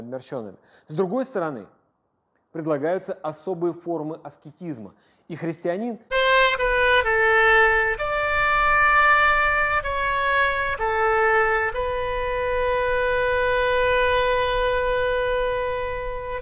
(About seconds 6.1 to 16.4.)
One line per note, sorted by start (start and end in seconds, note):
6.10 6.57 C5
6.58 7.04 B4
7.04 7.97 A4
7.98 9.83 D5
9.83 10.77 C#5
10.78 11.72 A4
11.73 16.42 B4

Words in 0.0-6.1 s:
обмерщенными. С другой стороны, предлагаются особые формы аскетизма. И христианин,